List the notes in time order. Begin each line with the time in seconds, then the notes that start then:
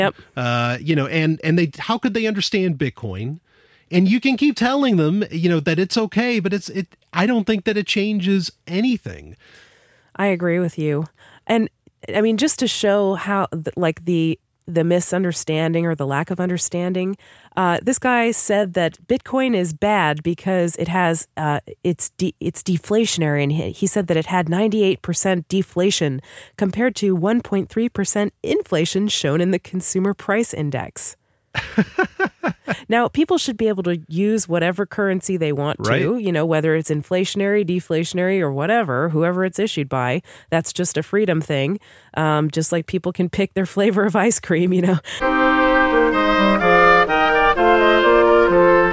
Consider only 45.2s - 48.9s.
45.20 C4 D#4 G4 C5
45.91 A#3
46.11 G#3 C5 D#5
46.37 G3
46.59 F3 G#4 D5 F5
47.05 D#3 A#4 D#5 G5
47.33 D5
47.55 A3 F4 C5 F5
47.78 D#5
48.02 A#3 D5
48.25 A#4
48.46 F3 A4 C5